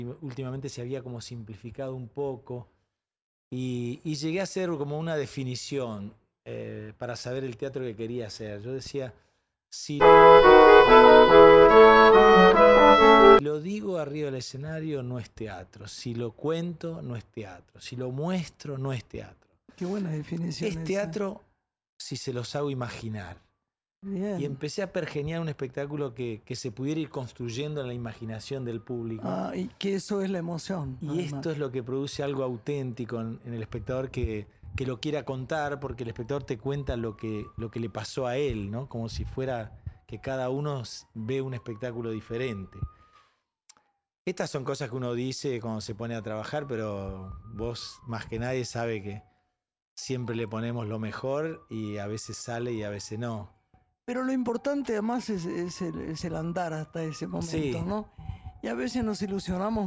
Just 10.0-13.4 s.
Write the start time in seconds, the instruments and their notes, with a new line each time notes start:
10.00 bassoon E3, trombone E4, saxophone G#4, oboe B4
10.42 bassoon D#3, saxophone F#4, trombone F#4
10.64 saxophone G#4
10.84 bassoon B2, trombone E4, saxophone A4
11.05 trombone D#4
11.27 bassoon E3, trombone E4, saxophone G#4
11.68 bassoon A3, saxophone A4, oboe C#5
12.11 bassoon G#3, trombone F#4, oboe D#5
12.34 bassoon F#3
12.52 bassoon G#3, trombone E4, saxophone B4, oboe E5
12.78 trombone D4
12.97 bassoon A3, trombone C#4, saxophone A4
13.18 saxophone G4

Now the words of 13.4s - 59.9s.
lo digo arriba del escenario, no es teatro. Si lo cuento, no es teatro. Si lo muestro, no es teatro. Qué buena definición. Es esa. teatro si se los hago imaginar. Bien. Y empecé a pergeniar un espectáculo que, que se pudiera ir construyendo en la imaginación del público. Ah, y que eso es la emoción. Y además. esto es lo que produce algo auténtico en, en el espectador que, que lo quiera contar, porque el espectador te cuenta lo que, lo que le pasó a él, ¿no? Como si fuera que cada uno ve un espectáculo diferente. Estas son cosas que uno dice cuando se pone a trabajar, pero vos más que nadie sabe que siempre le ponemos lo mejor y a veces sale y a veces no. Pero lo importante además es, es el, es el andar hasta ese momento, Sí. ¿no? Y a veces nos ilusionamos